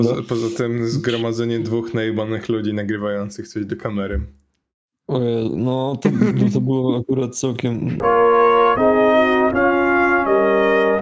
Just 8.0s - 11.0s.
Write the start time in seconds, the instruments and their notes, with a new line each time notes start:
8.00 tuba A#3, trombone F4, horn A#4, trumpet C#5
8.76 tuba C4, trombone D#4, horn G#4, trumpet D#5
9.14 horn F#4
9.50 trombone C#4, tuba C#4, horn F4, trumpet F5
10.25 tuba G3, horn A#4, trumpet D#5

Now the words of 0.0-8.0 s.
Poza, poza tym zgromadzenie dwóch najebanych ludzi nagrywających coś do kamery. Ojej, No, to, to było akurat całkiem.